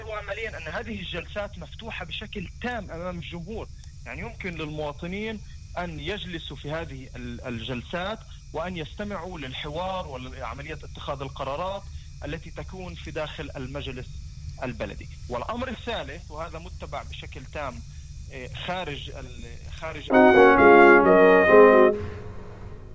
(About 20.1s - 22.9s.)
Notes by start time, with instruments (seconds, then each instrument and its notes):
20.10 tuba C4, trombone D#4, horn F#4, trumpet F#5
20.33 tuba A#3, trombone C#4
20.57 tuba G#3, horn F4, trumpet F5
21.03 tuba F#3, horn A#4, trumpet D#5
21.46 tuba G#3, trombone C4, horn G#4
21.72 horn F#4